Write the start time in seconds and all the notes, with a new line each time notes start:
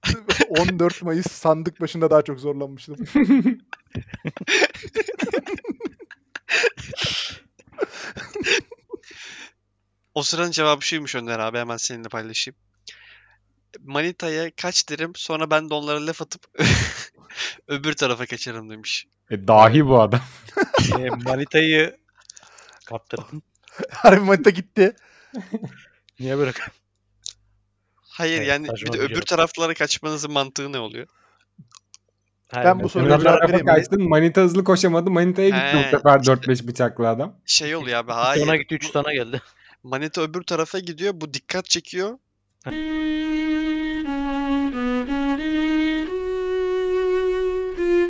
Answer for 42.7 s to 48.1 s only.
42.70 D#4
44.05 C#4
44.72 B3
45.07 C#4
45.38 D#4
46.06 F#4
47.77 F4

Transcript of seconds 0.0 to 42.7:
14 Mayıs sandık başında daha çok zorlanmıştım. O sıranın cevabı şuymuş Önder abi hemen seninle paylaşayım. Manita'ya kaç derim sonra ben de onlara laf atıp öbür tarafa kaçarım demiş. E, dahi bu adam. E, Manita'yı kaptırdın. Harbi manita gitti. Niye bırak? Hayır Evet, yani bir de bir öbür cevap. taraflara kaçmanızın mantığı ne oluyor? Ben bu soruya Öbür cevap vereyim kaçtın. Manita hızlı koşamadı. Manita'ya gitti He, bu sefer 4-5 bıçaklı adam. Şey oluyor abi hayır. gitti 3 tane geldi. Manita öbür tarafa gidiyor bu dikkat çekiyor He.